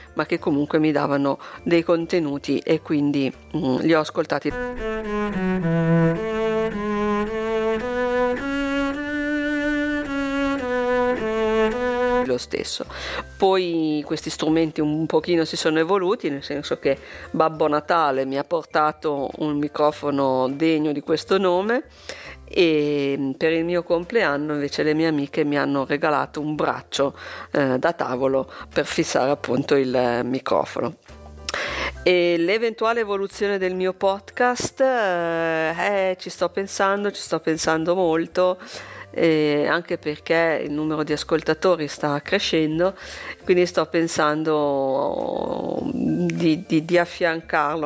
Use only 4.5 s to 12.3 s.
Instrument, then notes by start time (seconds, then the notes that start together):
cello
4.50 B3
4.78 A3
5.05 G#3
5.34 F#3
5.61 E3
6.15 A3
6.71 G#3
7.27 A3
7.80 B3
8.39 C#4
8.94 D4
10.06 C#4
10.59 B3
11.19 A3
11.71 B3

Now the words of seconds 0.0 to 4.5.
ma che comunque mi davano dei contenuti e quindi mh, mm, li ho ascoltati